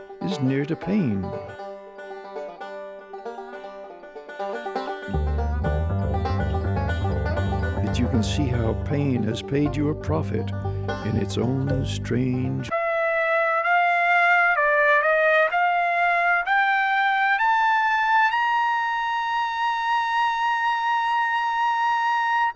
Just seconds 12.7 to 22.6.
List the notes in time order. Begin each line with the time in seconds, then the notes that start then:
12.70 E5
13.63 F5
14.55 D5
15.02 D#5
15.51 F5
16.45 G5
17.38 A5
18.30 A#5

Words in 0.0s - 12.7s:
is near to pain. That you can see how pain has paid you a profit in its own strange